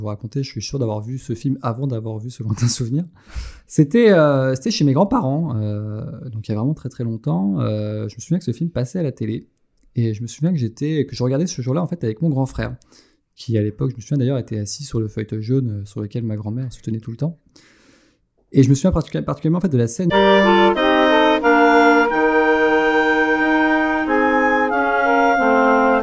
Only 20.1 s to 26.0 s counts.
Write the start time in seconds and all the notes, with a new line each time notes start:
20.10 G3 G4 A#4 D5
20.43 F4 A4
20.74 C4 D#4 G4 D#5
21.08 A4
21.39 A#3 D4 A#4 F5
22.09 D#3 D#4 G5
23.39 D#4
24.06 C4 G#4 G#5
24.69 C#4 F5
25.03 A#4
25.36 A3 C4 C5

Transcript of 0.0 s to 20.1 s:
vous raconter, je suis sûr d'avoir vu ce film avant d'avoir vu ce lointain souvenir, c'était euh, c'était chez mes grands-parents, euh, donc il y a vraiment très très longtemps. Je me souviens que ce film passait à la télé, et je me souviens que j'étais que je regardais ce jour-là en fait avec mon grand frère, qui à l'époque, je me souviens d'ailleurs, était assis sur le feuilleton jaune sur lequel ma grand-mère se tenait tout le temps. Et je me souviens particu- particulièrement de la scène